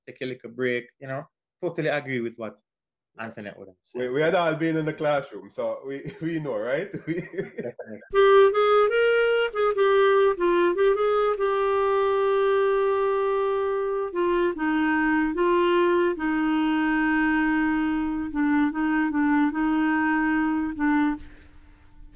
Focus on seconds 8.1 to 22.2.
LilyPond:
\new Staff \with { instrumentName = "clarinet" } { \time 4/4 \tempo 4 = 147 g'4 gis'4 ais'4. gis'8 | g'4. f'4 g'8 gis'4 | g'1~ | g'2~ g'8. f'4 dis'16~ |
dis'4.~ dis'16 f'2 dis'16~ | dis'1~ | dis'4 d'4 dis'4 d'4 | dis'2. d'4 | }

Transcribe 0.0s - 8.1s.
take a little break, you know. Totally agree with what Antoinette would have said. We, we had all been in the classroom, so we, we know, right? definitely,